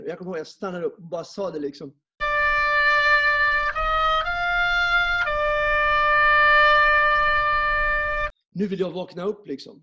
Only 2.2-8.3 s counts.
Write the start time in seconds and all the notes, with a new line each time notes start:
2.20 D5
3.74 D#5
4.24 F5
5.25 D5